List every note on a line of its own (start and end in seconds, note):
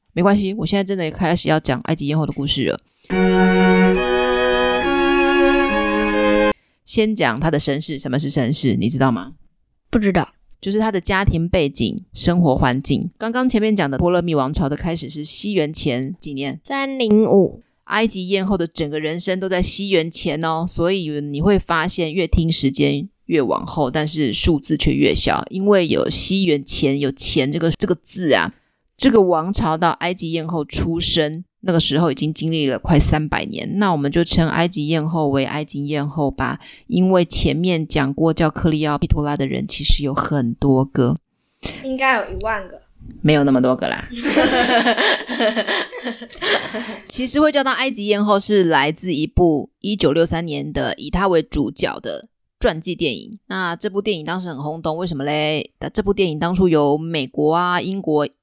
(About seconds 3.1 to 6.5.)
3.10 3.94 F#3
3.10 4.81 F#4
3.10 3.96 A#4
3.10 3.94 F#5
3.94 4.81 B3
3.94 4.82 D#5
3.94 6.52 G#5
4.81 5.69 C#4
4.81 5.68 F4
4.81 6.12 C#5
5.69 6.52 G#3
5.69 6.52 D#4
6.12 6.52 C5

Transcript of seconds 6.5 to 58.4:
先讲他的身世，什么是身世？你知道吗？不知道，就是他的家庭背景、生活环境。刚刚前面讲的托勒密王朝的开始是西元前几年？三零五。埃及艳后的整个人生都在西元前哦，所以你会发现越听时间越往后，但是数字却越小，因为有西元前有前这个这个字啊。这个王朝到埃及艳后出生那个时候已经经历了快三百年，那我们就称埃及艳后为埃及艳后吧，因为前面讲过叫克利奥庇托拉的人其实有很多个，应该有一万个。没有那么多个啦。其实会叫到埃及艳后是来自一部一九六三年的以她为主角的传记电影。那这部电影当时很轰动，为什么嘞？这部电影当初由美国啊、英国、